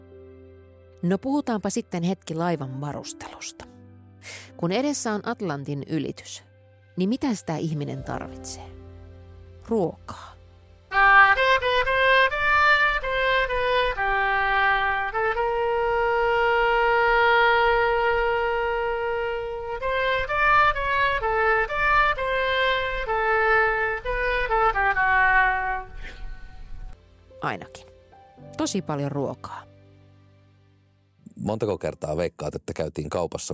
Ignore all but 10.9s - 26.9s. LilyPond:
\new Staff \with { instrumentName = "oboe" } { \time 4/4 \tempo 4 = 128 g'4 c''8 b'8 c''4 d''4~ | d''8 c''4 b'4 g'4.~ | g'4 a'8 ais'2~ ais'8~ | ais'1~ |
ais'2. c''4 | d''4 cis''4 a'4 d''4 | c''2 a'2 | b'4 a'8 g'8 fis'2 | }